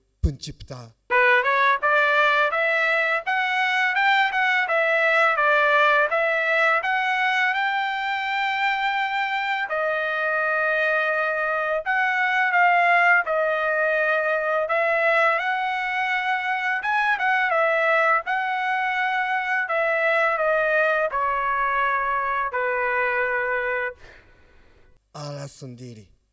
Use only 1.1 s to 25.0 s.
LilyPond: \new Staff \with { instrumentName = "trumpet" } { \time 4/4 \tempo 4 = 84 b'8 cis''8 d''4 e''4 fis''4 | g''8 fis''8 e''4 d''4 e''4 | fis''4 g''2. | dis''2. fis''4 |
f''4 dis''2 e''4 | fis''2 gis''8 fis''8 e''4 | fis''2 e''4 dis''4 | cis''2 b'2 | }